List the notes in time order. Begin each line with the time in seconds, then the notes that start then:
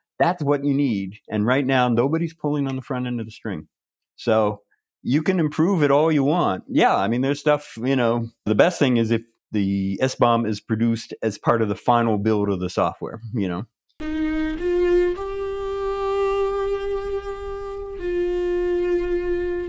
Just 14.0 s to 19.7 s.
14.00 D#4
14.59 F4
15.16 G4
17.99 F4